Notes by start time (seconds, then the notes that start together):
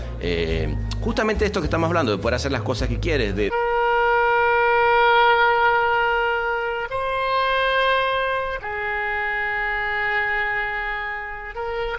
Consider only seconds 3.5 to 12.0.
3.50 A#4
6.90 C5
8.61 G#4
11.55 A#4